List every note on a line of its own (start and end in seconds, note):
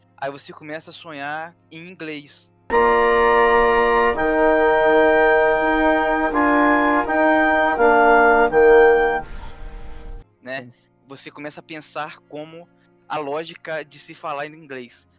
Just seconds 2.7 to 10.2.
2.70 4.15 A#3
2.70 4.14 F4
2.70 4.16 D5
2.70 4.15 A#5
4.14 5.61 D#3
4.14 6.31 D#4
4.14 9.22 A#4
4.14 6.32 G5
5.61 6.31 D#4
6.31 7.04 D4
6.31 7.05 F4
6.31 7.05 G#5
7.05 7.77 D#4
7.05 7.77 G5
7.77 8.49 A#3
7.77 8.50 D4
7.77 8.49 F5
8.50 9.22 D#3
8.50 9.22 A#3
8.50 9.22 G5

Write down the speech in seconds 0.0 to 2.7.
Aí você começa a sonhar em inglês,